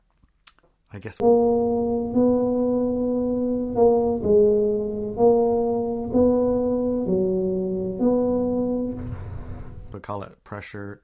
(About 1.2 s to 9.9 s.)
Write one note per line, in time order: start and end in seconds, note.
1.20 2.13 A#3
2.13 3.75 B3
3.75 4.22 A#3
4.23 5.16 G#3
5.16 6.10 A#3
6.13 7.06 B3
7.06 7.99 F#3
7.99 8.93 B3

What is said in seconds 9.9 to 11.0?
we call it pressure